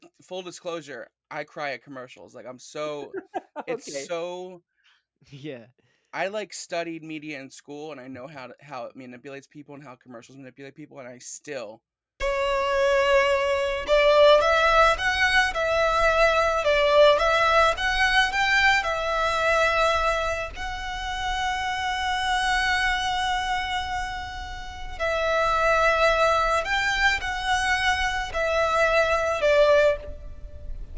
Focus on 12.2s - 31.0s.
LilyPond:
\new Staff \with { instrumentName = "violin" } { \time 4/4 \tempo 4 = 108 cis''2. d''4 | e''4 fis''4 e''2 | d''4 e''4 fis''4 g''4 | e''2. fis''4~ |
fis''1~ | fis''2. e''4~ | e''2 g''4 fis''4~ | fis''4 e''2 d''4 | }